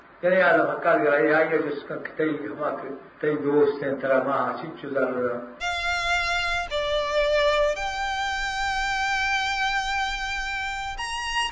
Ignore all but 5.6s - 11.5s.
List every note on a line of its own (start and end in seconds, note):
5.60 6.67 F5
6.70 7.75 D5
7.75 10.97 G5
10.97 11.51 A#5